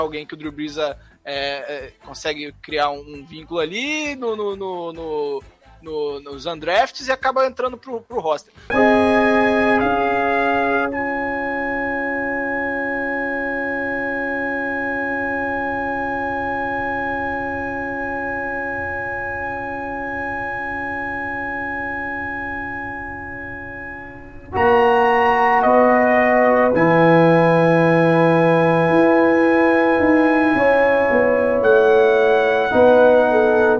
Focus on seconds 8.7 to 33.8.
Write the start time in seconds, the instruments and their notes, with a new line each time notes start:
8.70 tuba C4, trombone G#4, horn D#5, trumpet G#5
9.80 tuba C#4, horn C#5, trumpet F5
10.90 trombone F4, trumpet G#5
24.52 tuba A#3, trombone F#4, trumpet A#5
25.62 tuba B3, horn B4, trumpet D#5
26.74 tuba E3, trombone E4, trumpet G#5
28.89 tuba E4
29.99 tuba D#4
30.55 tuba C#4, horn C#5
31.10 tuba B3
31.61 tuba A3, trumpet F#5
32.70 tuba B3, trombone D#4, horn B4
33.30 horn A4